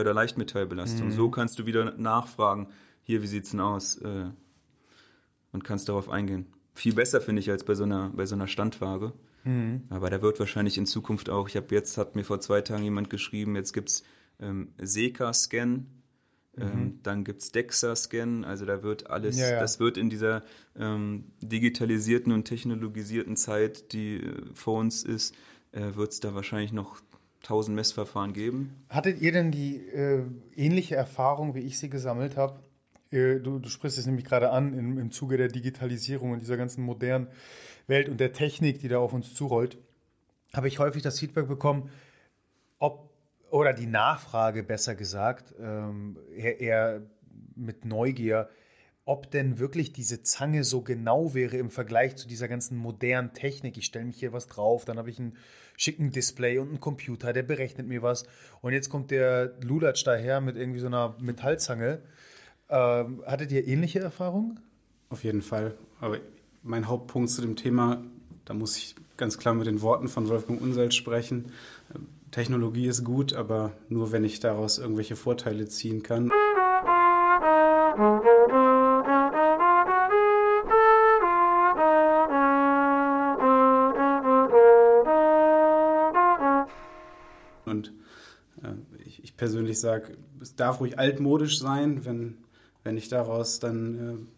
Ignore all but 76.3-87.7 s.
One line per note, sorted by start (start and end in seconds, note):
76.30 76.55 G#4
76.55 76.82 F#4
76.86 77.41 F4
77.41 77.96 D#4
77.96 78.22 G#3
78.22 78.49 A#3
78.49 79.04 C4
79.04 79.32 C#4
79.33 79.59 D#4
79.59 79.86 F4
79.86 80.09 F#4
80.09 80.64 G#4
80.70 81.21 A4
81.21 81.75 F4
81.76 82.29 D#4
82.29 83.38 C#4
83.40 83.94 C4
83.95 84.22 C#4
84.22 84.49 C4
84.50 85.05 A#3
85.05 86.14 D#4
86.14 86.39 F4
86.39 86.66 C#4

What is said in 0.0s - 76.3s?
oder Leichtmetallbelastung. Mhm. So kannst du wieder nachfragen, hier, wie sieht's denn aus? Äh, und kannst darauf eingehen viel besser, finde ich, als bei so einer, bei so einer Standwaage. Mhm. Aber da wird wahrscheinlich in Zukunft auch, ich habe jetzt, hat mir vor zwei Tagen jemand geschrieben, jetzt gibt's ähm, Seca-Scan, ähm, mhm. dann gibt's DEXA-Scan, also da wird alles, ja, ja. das wird in dieser ähm, digitalisierten und technologisierten Zeit, die äh, vor uns ist, äh, wird es da wahrscheinlich noch tausend Messverfahren geben. Hattet ihr denn die äh, ähnliche Erfahrung, wie ich sie gesammelt habe? Äh, du, du sprichst es nämlich gerade an im, im Zuge der Digitalisierung und dieser ganzen modernen Welt und der Technik, die da auf uns zurollt, habe ich häufig das Feedback bekommen, ob oder die Nachfrage besser gesagt, ähm, eher, eher mit Neugier, ob denn wirklich diese Zange so genau wäre im Vergleich zu dieser ganzen modernen Technik. Ich stelle mich hier was drauf, dann habe ich einen schicken Display und einen Computer, der berechnet mir was. Und jetzt kommt der Lulatsch daher mit irgendwie so einer Metallzange ähm, hattet ihr ähnliche Erfahrungen? Auf jeden Fall. Aber mein Hauptpunkt zu dem Thema, da muss ich ganz klar mit den Worten von Wolfgang Unseld sprechen. Technologie ist gut, aber nur wenn ich daraus irgendwelche Vorteile ziehen kann.